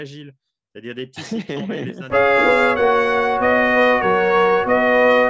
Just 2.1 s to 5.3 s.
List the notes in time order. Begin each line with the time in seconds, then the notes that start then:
2.10 C#4 G#4 C#5 F5
2.44 B3
2.75 A#3 F#4 F#5
3.39 B3 D#5
3.73 B4
4.01 F#3 A#4 C#5
4.65 B3 B4 D#5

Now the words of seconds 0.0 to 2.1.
l'agile. C'est-à-dire des petits cycles tombés les uns